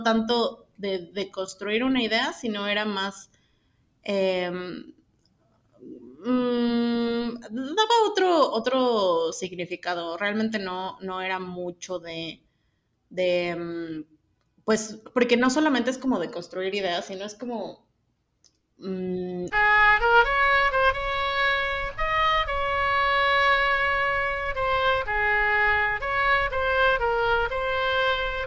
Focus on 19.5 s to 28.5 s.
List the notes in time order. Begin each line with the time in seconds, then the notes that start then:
19.52 G#4
20.00 A#4
20.24 C#5
20.71 C5
20.93 C#5
21.97 D#5
22.46 C#5
24.55 C5
25.06 G#4
26.01 C#5
26.51 C5
26.99 A#4
27.50 C5